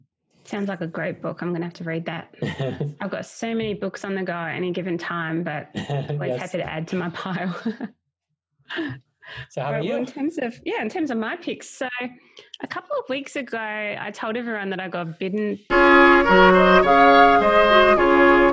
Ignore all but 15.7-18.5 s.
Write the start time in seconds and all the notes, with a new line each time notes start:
15.70 C#4 F4 G#4 C#5
16.24 F#3 F#4 A#4
16.53 C5 D#5
16.82 C#3 G#4 C#5 F5
17.40 G#3 C5 D#5
17.70 F#4
17.96 C#3 F4 G#4 C#5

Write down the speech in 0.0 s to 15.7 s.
Sounds like a great book. I'm going to have to read that. I've got so many books on the go at any given time, but always yes. happy to add to my pile. so how about you? Well, in terms of yeah, in terms of my picks, so a couple of weeks ago, I told everyone that I got bitten.